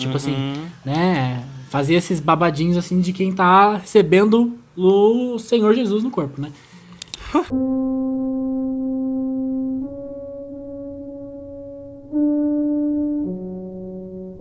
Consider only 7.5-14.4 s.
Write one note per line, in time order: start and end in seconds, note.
7.50 9.80 C4
9.80 12.10 C#4
12.10 13.23 D4
13.23 14.39 F#3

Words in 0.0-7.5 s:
Tipo assim, Uhum. né? Fazer esses babadinhos assim de quem tá recebendo o Senhor Jesus no corpo, né?